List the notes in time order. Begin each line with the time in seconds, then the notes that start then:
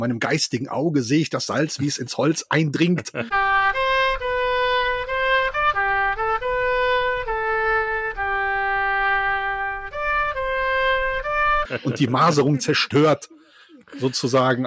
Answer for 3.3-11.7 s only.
3.30 G4
3.73 C5
4.20 B4
5.07 C5
5.53 D5
5.74 G4
6.16 A4
6.41 B4
7.26 A4
8.15 G4
9.91 D5
10.34 C5
11.23 D5